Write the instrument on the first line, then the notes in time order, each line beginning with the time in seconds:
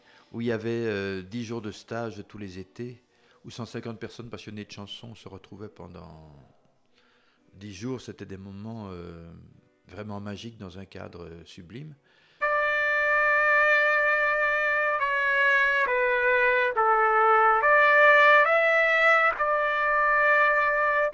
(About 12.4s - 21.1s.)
trumpet
12.41 D5
14.99 C#5
15.86 B4
16.76 A4
17.62 D5
18.45 E5
19.38 D5